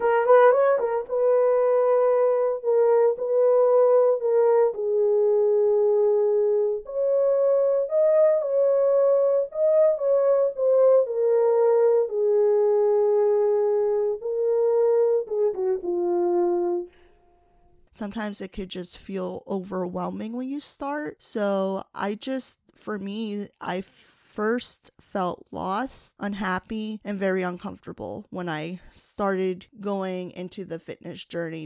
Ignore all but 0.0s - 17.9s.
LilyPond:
\new Staff \with { instrumentName = "horn" } { \time 4/4 \tempo 4 = 114 ais'8 b'8 cis''8 ais'8 b'2~ | b'4 ais'4 b'2 | ais'4 gis'2.~ | gis'4 cis''2 dis''4 |
cis''2 dis''4 cis''4 | c''4 ais'2 gis'4~ | gis'2. ais'4~ | ais'4 gis'8 fis'8 f'2 | }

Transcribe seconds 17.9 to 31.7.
Sometimes it could just feel overwhelming when you start. So I just for me, I first felt lost, unhappy, and very uncomfortable when I started going into the fitness journey